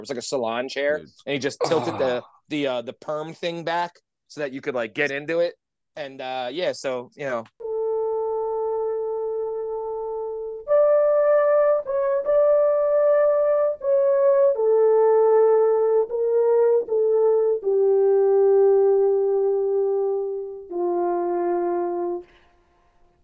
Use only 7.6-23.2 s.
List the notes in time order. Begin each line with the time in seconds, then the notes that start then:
7.60 A4
10.67 D5
11.86 C#5
12.24 D5
13.80 C#5
14.55 A4
16.09 A#4
16.88 A4
17.62 G4
20.69 F4